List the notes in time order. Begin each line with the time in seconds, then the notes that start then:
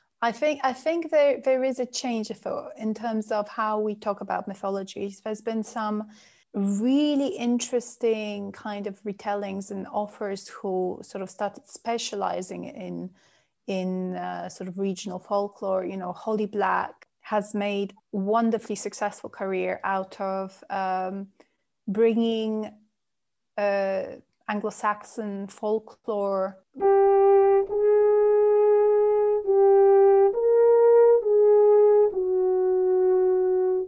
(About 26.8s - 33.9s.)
26.80 G4
27.69 G#4
29.44 G4
30.33 A#4
31.22 G#4
32.12 F#4